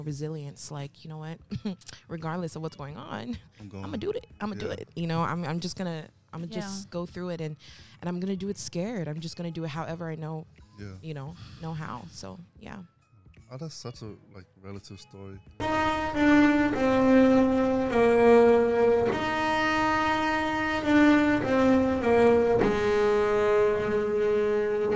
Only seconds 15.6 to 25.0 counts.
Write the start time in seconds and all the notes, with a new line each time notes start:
15.60 D#4
16.14 D4
16.74 C4
17.90 A#3
19.12 D#4
20.83 D4
21.42 C4
22.01 A#3
22.62 G#3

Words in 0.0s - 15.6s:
resilience. Like, you know what? Regardless of what's going on, I'm going. I'm gonna do it. I'm gonna Yeah. do it. You know, I'm I'm just gonna I'm gonna Yeah. just go through it and and I'm gonna do it scared. I'm just gonna do it however I know Yeah, you know know how. So yeah. oh, that's such a like relative story.